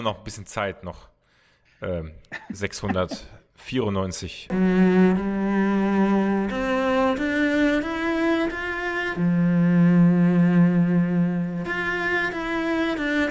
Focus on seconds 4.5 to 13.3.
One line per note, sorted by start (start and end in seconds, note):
4.50 5.15 F#3
5.15 6.49 G3
6.50 7.16 C4
7.17 7.82 D4
7.82 8.48 E4
8.50 9.16 F4
9.16 11.65 F3
11.65 12.32 F4
12.32 12.97 E4
12.97 13.30 D4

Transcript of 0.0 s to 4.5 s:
wir noch ein bisschen Zeit noch. ähm, 694